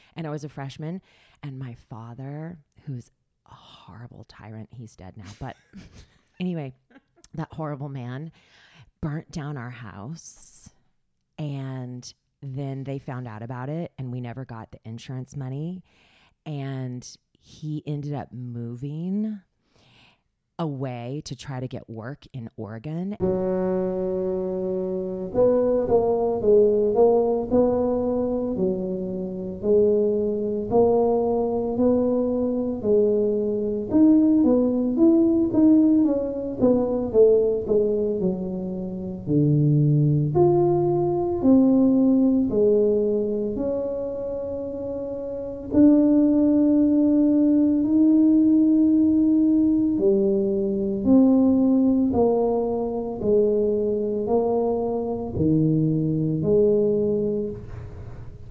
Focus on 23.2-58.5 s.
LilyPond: \new Staff \with { instrumentName = "tuba" } { \time 4/4 \tempo 4 = 56 fis2 b8 ais8 gis8 ais8 | b4 fis4 gis4 ais4 | b4 gis4 dis'8 b8 e'8 dis'8 | cis'8 b8 a8 gis8 fis4 d4 |
f'4 c'4 gis4 cis'4~ | cis'4 d'2 dis'4~ | dis'4 g4 c'4 ais4 | gis4 ais4 dis4 gis4 | }